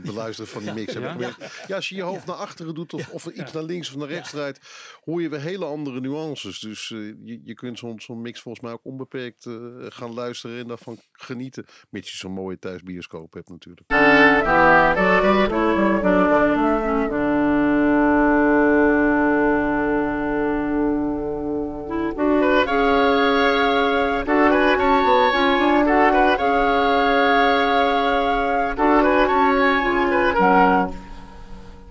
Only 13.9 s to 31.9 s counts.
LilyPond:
<<
  \new Staff \with { instrumentName = "flute" } { \time 4/4 \tempo 4 = 113 fis''4 e''4 d''4 cis''4 | d''4 e''4 fis''2~ | fis''1~ | fis''1~ |
fis''8 f''2. fis''8 | gis''8 a''4 gis''4 fis''4 f''8~ | f''1 | fis''8 gis''8 a''8 gis''4. fis''4 | }
  \new Staff \with { instrumentName = "oboe" } { \time 4/4 a'4 g'4 a'8 b'8 a'4~ | a'1~ | a'1~ | a'1 |
b'8 cis''2. a'8 | b'8 cis''2 a'8 b'8 cis''8~ | cis''1 | a'8 b'8 cis''4. b'8 ais'4 | }
  \new Staff \with { instrumentName = "clarinet" } { \time 4/4 cis'4 b4 fis'4 e'4 | d'4. cis'8 d'2~ | d'1~ | d'2. e'8 fis'8~ |
fis'8 gis'2. fis'8~ | fis'4. f'4 fis'4 gis'8~ | gis'1 | fis'2 f'4 cis'4 | }
  \new Staff \with { instrumentName = "bassoon" } { \time 4/4 d4 e4 fis8 g8 a8 g8 | fis8 d8 a4 d2~ | d1~ | d2.~ d8 d'8~ |
d'8 cis'2. d'8~ | d'8 cis'8 b8 cis'8 d'4. cis'8~ | cis'1 | d'4 cis'4 cis4 fis4 | }
>>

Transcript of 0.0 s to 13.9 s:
beluisteren van die mix. Heb Ja? ja, als je je hoofd naar achteren doet of, of iets naar links of naar rechts draait, hoor je weer hele andere nuances. Dus eh, je, je kunt zo'n zo'n mix volgens mij ook onbeperkt gaan luisteren en daarvan genieten. Mits je zo'n mooie thuisbioscoop hebt natuurlijk.